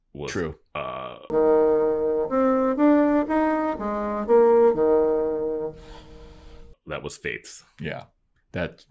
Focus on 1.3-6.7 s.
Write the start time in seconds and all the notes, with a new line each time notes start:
1.30 D#3
2.29 C4
2.76 D4
3.27 D#4
3.78 G#3
4.26 A#3
4.74 D#3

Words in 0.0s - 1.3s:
was true. Uh,